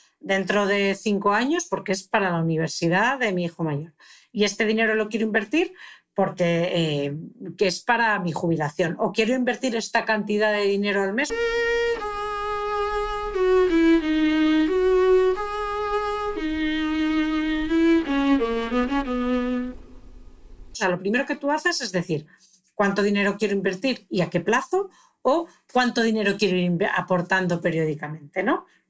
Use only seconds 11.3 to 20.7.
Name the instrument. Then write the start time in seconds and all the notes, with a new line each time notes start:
viola
11.30 A#4
11.99 G#4
13.34 F#4
13.69 E4
14.01 D#4
14.67 F#4
15.35 G#4
16.36 D#4
17.69 E4
18.06 C#4
18.39 A#3
18.70 B3
18.88 C#4
19.04 B3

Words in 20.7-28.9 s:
O sea, lo primero que tú haces es decir, cuánto dinero quiero invertir y a qué plazo, o cuánto dinero quiero ir aportando periódicamente, ¿no?